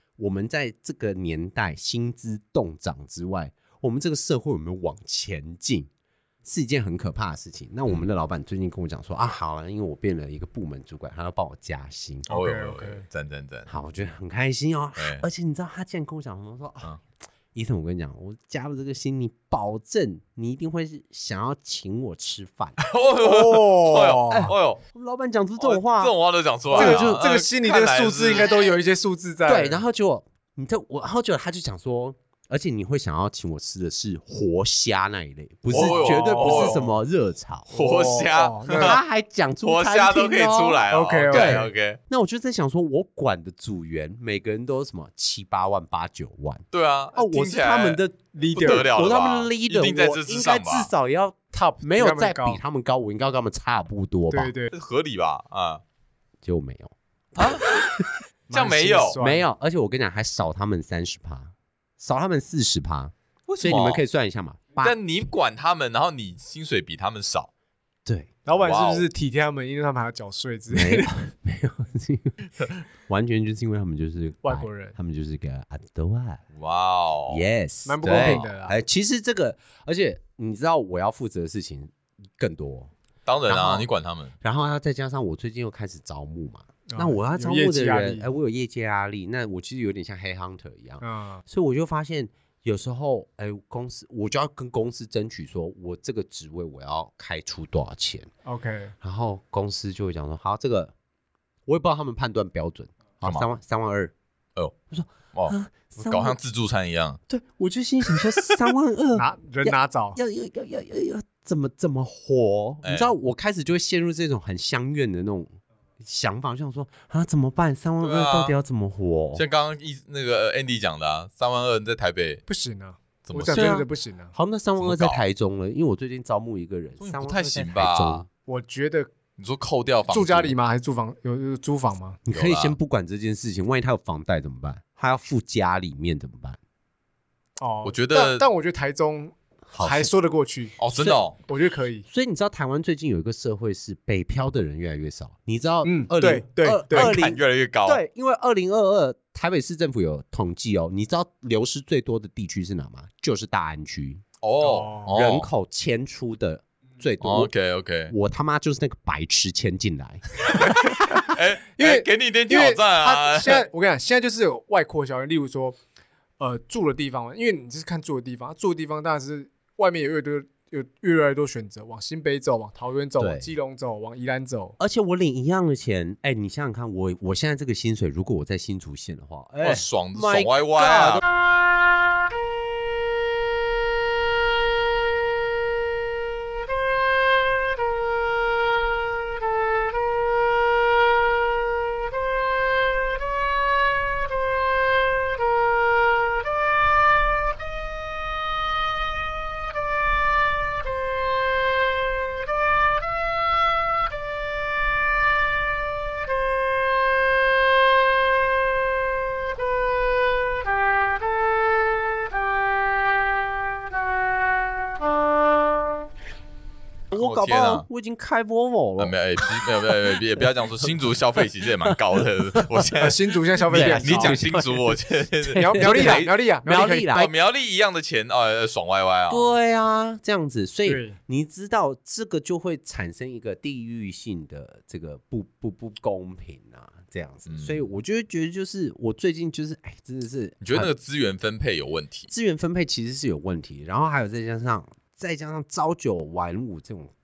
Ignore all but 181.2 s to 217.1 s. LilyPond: \new Staff \with { instrumentName = "oboe" } { \time 4/4 \tempo 4 = 55 f'4 ais'2.~ | ais'4 c''4 ais'4. a'8 | ais'2 c''4 cis''4 | c''4 ais'4 d''4 dis''4~ |
dis''4 d''4 c''4. d''8 | e''4 d''2 c''4~ | c''2 b'4 g'8 a'8~ | a'8 g'4. fis'4 d'4 | }